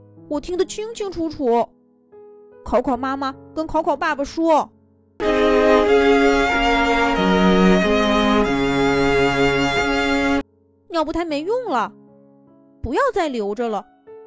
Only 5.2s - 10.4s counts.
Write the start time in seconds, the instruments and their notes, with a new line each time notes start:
5.20 cello C4, viola D#4, violin G#4 D#5
5.86 cello C#4, viola C#4, violin F5
6.48 cello A#3, violin A#4
7.14 cello F#3, violin D#5
7.82 cello G#3, viola C4, violin G#4
8.44 cello C#3, viola C#4, violin F5
9.79 cello C#4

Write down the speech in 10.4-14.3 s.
：“尿布台没用了，不要再留着了。